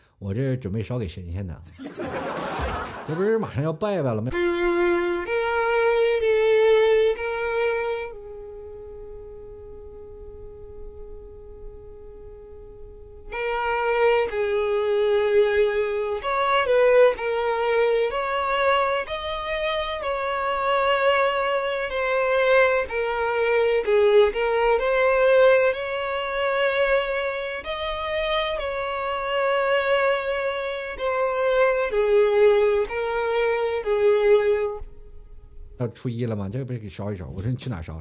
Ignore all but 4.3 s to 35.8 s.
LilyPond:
\new Staff \with { instrumentName = "violin" } { \time 4/4 \tempo 4 = 63 f'4 ais'4 a'4 ais'4 | gis'1~ | gis'4. ais'4 gis'4.~ | gis'8 cis''8 b'8 ais'4 cis''4 dis''8~ |
dis''8 cis''2 c''4 ais'8~ | ais'8 gis'8 ais'8 c''4 cis''4.~ | cis''8 dis''4 cis''2~ cis''8 | c''4 gis'4 ais'4 gis'4 | }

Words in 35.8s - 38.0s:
要初一了吗？这不是给烧一烧？我说你去哪烧？